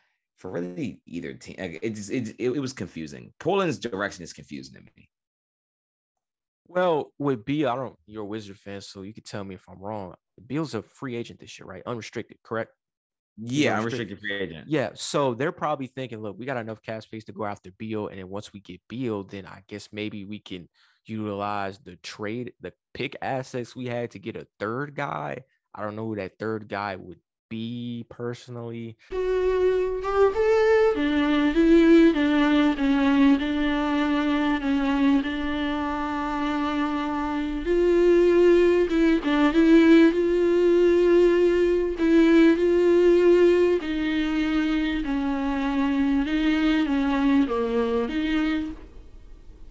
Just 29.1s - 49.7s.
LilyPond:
\new Staff \with { instrumentName = "viola" } { \time 4/4 \tempo 4 = 98 fis'4. g'8 a'4 d'4 | e'4 d'4 cis'4 d'4~ | d'4 cis'4 d'2~ | d'2 f'2 |
e'8 d'8 e'4 f'2~ | f'4 e'4 f'2 | dis'2 cis'2 | dis'4 cis'4 ais4 dis'4 | }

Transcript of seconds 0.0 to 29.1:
for really either team, it just it, it, it was confusing. Portland's direction is confusing to me. Well, with B, I don't. You're a Wizard fan, so you could tell me if I'm wrong. Beal's a free agent this year, right? Unrestricted, correct? Yeah, unrestricted free agent. Yeah, so they're probably thinking, look, we got enough cap space to go after Beal, and then once we get Beal, then I guess maybe we can utilize the trade, the pick assets we had to get a third guy. I don't know who that third guy would be personally.